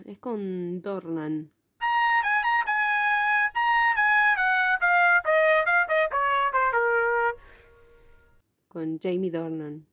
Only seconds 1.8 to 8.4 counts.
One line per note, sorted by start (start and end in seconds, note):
1.80 2.22 A#5
2.22 2.43 G#5
2.43 2.64 A#5
2.66 3.52 G#5
3.54 3.95 A#5
3.95 4.36 G#5
4.36 4.79 F#5
4.80 5.23 F5
5.25 5.65 D#5
5.65 5.87 F5
5.88 6.10 D#5
6.11 6.52 C#5
6.52 6.72 C5
6.72 7.37 A#4